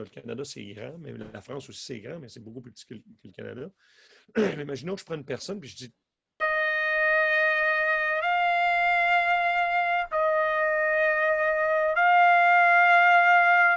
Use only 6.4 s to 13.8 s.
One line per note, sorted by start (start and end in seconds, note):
6.40 8.21 D#5
8.21 10.06 F5
10.11 11.96 D#5
11.96 13.76 F5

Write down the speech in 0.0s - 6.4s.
Le Canada, c'est grand, mais la France aussi, c'est grand, mais c'est beaucoup plus petit que le, Canada. Imaginons que je prends une personne puis je dis